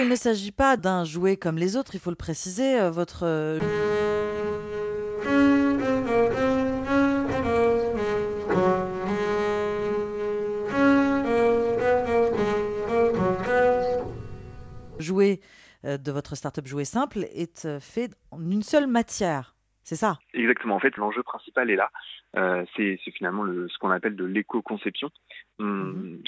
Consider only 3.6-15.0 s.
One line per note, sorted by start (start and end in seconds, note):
3.60 5.24 G#3
5.24 5.79 C#4
5.80 6.05 C4
6.05 6.32 A#3
6.33 6.85 C4
6.85 7.26 C#4
7.31 7.42 C4
7.42 7.95 A#3
7.95 8.50 G#3
8.53 9.07 F#3
9.07 10.70 G#3
10.71 11.24 C#4
11.24 11.79 A#3
11.79 12.05 B3
12.05 12.32 A#3
12.36 12.88 G#3
12.88 13.15 A#3
13.17 13.44 F#3
13.45 13.99 B3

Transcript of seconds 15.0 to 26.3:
jouet de votre startup Jouet Simple est fait en une seule matière. C'est ça? Exactement. En fait, l'enjeu principal est là. Euh, c'est finalement le, ce qu'on appelle de l'éco-conception. Mhm.